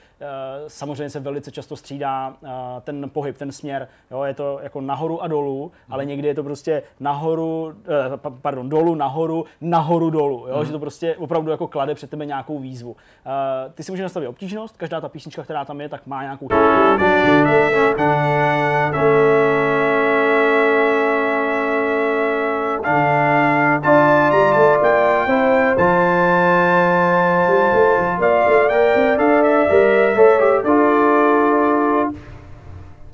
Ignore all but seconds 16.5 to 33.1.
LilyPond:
<<
  \new Staff \with { instrumentName = "trumpet" } { \time 4/4 \tempo 4 = 123 a'4 d''4 e''4 fis''4~ | fis''4 e''2.~ | e''1~ | e''4 f''2 a''4 |
ais''8 a''8 g''2 a''4~ | a''1 | f''4 g''4 f''8 e''4.~ | e''4 d''2. | }
  \new Staff \with { instrumentName = "horn" } { \time 4/4 e'4 fis'4 a'2~ | a'1~ | a'1~ | a'2. d''4~ |
d''2 c''2~ | c''1 | d''1 | cis''4 a'2. | }
  \new Staff \with { instrumentName = "trombone" } { \time 4/4 cis'4 d'4. cis'8 d'4~ | d'4 cis'2.~ | cis'1~ | cis'4 d'2 f'4~ |
f'2 e'4 f'4~ | f'1~ | f'4 ais'4 a'4 ais'4 | a'8 g'8 f'2. | }
  \new Staff \with { instrumentName = "tuba" } { \time 4/4 a8 g8 fis8 d8 a4 d4~ | d4 a2.~ | a1~ | a4 d2 d'4 |
g8 a8 ais4 c'4 f4~ | f2~ f8 g8 a8 f8 | ais8 a8 ais8 c'8 d'4 g4 | a4 d'2. | }
>>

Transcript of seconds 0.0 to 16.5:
Uh, samozřejmě se velice často střídá uh, ten pohyb. Ten ten směr. Jo, je to jako nahoru a dolů, ale někdy je to prostě nahoru, eh, pa- pardon, dolů, nahoru, nahoru, dolů. Jo, že to prostě opravdu jako klade před tebe nějakou výzvu. Eh, ty si můžeš nastavit obtížnost, každá ta písnička, která tam je, tak má nějakou